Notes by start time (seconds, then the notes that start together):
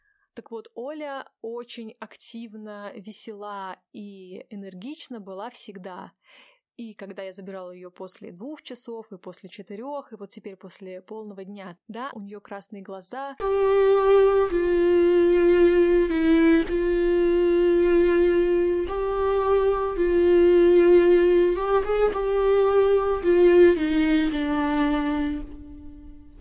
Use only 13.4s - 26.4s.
13.40 G4
14.50 F4
16.09 E4
16.68 F4
18.88 G4
19.96 F4
21.56 G4
21.84 G#4
22.13 G4
23.22 F4
23.76 D#4
24.31 D4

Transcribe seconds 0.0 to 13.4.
Так вот, Оля очень активно, весела и энергична была всегда. И когда я забирала ее после двух часов, и после четырех, и вот теперь после полного дня, да, у нее красные глаза,